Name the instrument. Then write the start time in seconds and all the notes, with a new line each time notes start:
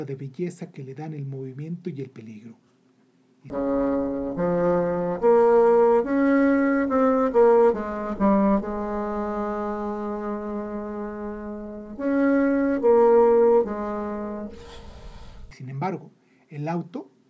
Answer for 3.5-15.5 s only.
bassoon
3.50 C#3
4.36 F3
5.20 A#3
6.03 C#4
6.88 C4
7.32 A#3
7.73 G#3
8.19 G3
8.60 G#3
11.97 C#4
12.81 A#3
13.64 G#3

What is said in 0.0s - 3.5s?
de belleza que le dan el movimiento y el peligro. Y